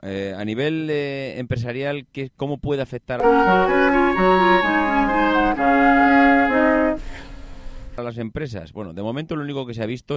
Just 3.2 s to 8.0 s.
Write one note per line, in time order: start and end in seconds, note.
3.20 3.45 A#3
3.20 3.45 C#4
3.20 3.67 A#4
3.20 3.66 F#5
3.45 3.67 F#3
3.45 3.90 F#4
3.66 4.14 C#4
3.66 3.91 B4
3.66 4.13 G#5
3.90 4.14 F4
3.90 5.07 C#5
4.14 4.62 F#3
4.14 4.37 F#4
4.14 4.61 A#5
4.37 4.61 F4
4.61 5.56 G#3
4.61 4.86 D#4
4.61 5.31 G#5
4.86 5.09 C#4
5.07 5.54 D#4
5.07 5.54 C5
5.32 5.55 F#5
5.54 6.04 C#3
5.54 6.48 C#4
5.54 6.96 G#4
5.54 6.51 F5
6.04 6.47 C#4
6.47 6.94 C4
6.47 6.96 D#4
6.47 6.98 D#5